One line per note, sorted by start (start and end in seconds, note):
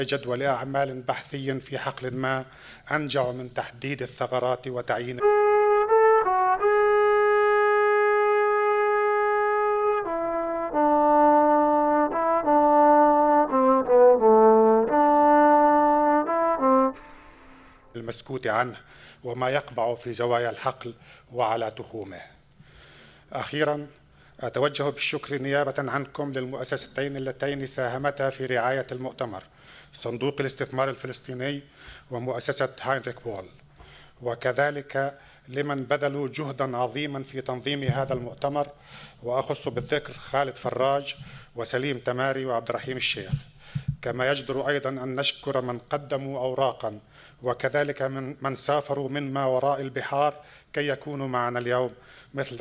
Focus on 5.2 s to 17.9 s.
5.20 5.88 G#4
5.88 6.22 A4
6.24 6.58 F#4
6.59 10.04 G#4
10.04 10.72 E4
10.72 12.10 D4
12.12 12.44 E4
12.44 13.48 D4
13.50 13.85 C4
13.85 14.18 B3
14.18 14.87 A3
14.87 16.25 D4
16.26 16.58 E4
16.58 16.93 C4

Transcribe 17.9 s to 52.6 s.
المسكوت عنه وما يقبع في زوايا الحقل وعلى تخومه. أخيرا أتوجه بالشكر نيابة عنكم للمؤسستين اللتين ساهمتا في رعاية المؤتمر صندوق الاستثمار الفلسطيني ومؤسسة هاينريك بول. وكذلك لمن بذلوا جهدا عظيما في تنظيم هذا المؤتمر وأخص بالذكر خالد فراج وسليم تماري وعبد الرحيم الشيخ. كما يجدر أيضا أن نشكر من قدموا أوراقا وكذلك من, من سافروا من ما وراء البحار كي يكونوا معنا اليوم مثل